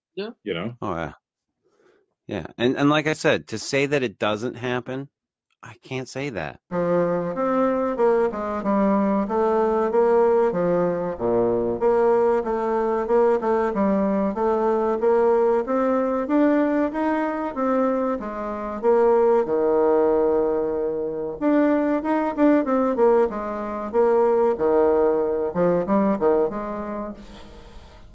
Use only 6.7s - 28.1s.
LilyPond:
\new Staff \with { instrumentName = "bassoon" } { \time 4/4 \tempo 4 = 94 f4 c'4 ais8 gis8 g4 | a4 ais4 f4 ais,4 | ais4 a4 ais8 a8 g4 | a4 ais4 c'4 d'4 |
dis'4 c'4 gis4 ais4 | dis2. d'4 | dis'8 d'8 c'8 ais8 gis4 ais4 | dis4. f8 g8 dis8 gis4 | }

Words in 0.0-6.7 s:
Yeah. You know? Oh yeah, yeah, and and like I said, to say that it doesn't happen, I can't say that.